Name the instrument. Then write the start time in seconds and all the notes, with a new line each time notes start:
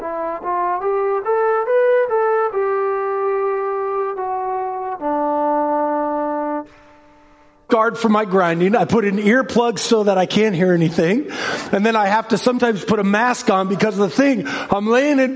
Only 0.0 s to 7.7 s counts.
trombone
0.00 E4
0.43 F4
0.80 G4
1.25 A4
1.66 B4
2.09 A4
2.52 G4
4.16 F#4
4.99 D4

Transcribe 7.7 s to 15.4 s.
guard for my grinding. I put in earplugs so that I can't hear anything. And then I have to sometimes put a mask on because of the thing. I'm laying in